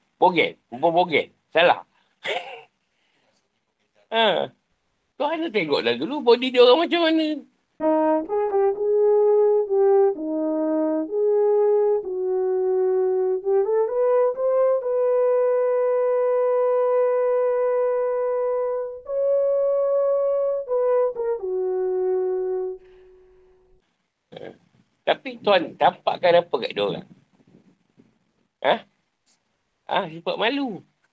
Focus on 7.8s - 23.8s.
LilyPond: \new Staff \with { instrumentName = "horn" } { \time 4/4 \tempo 4 = 128 dis'4 gis'8 g'8 gis'2 | g'4 dis'2 gis'4~ | gis'4 fis'2. | g'8 a'8 b'4 c''4 b'4~ |
b'1~ | b'1 | cis''2.~ cis''8 b'8~ | b'8 ais'8 fis'2. | }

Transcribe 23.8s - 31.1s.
Ha. Tapi tuan tampakkan apa kat dia orang. Ha? Ha, sifat malu.